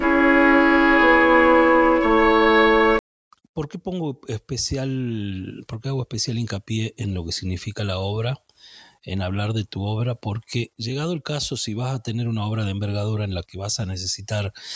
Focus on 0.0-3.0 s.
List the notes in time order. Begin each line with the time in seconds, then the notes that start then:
0.00 C#4 E4 G#4 C#5
1.00 B3
2.01 A3 C#5